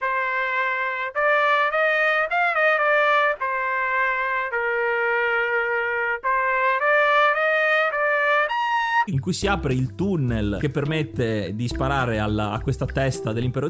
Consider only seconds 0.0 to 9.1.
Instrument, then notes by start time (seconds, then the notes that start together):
trumpet
0.01 C5
1.14 D5
1.71 D#5
2.30 F5
2.55 D#5
2.78 D5
3.40 C5
4.51 A#4
6.23 C5
6.80 D5
7.34 D#5
7.91 D5
8.48 A#5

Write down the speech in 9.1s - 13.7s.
in cui si apre il tunnel che permette di sparare alla, a questa testa dell'impero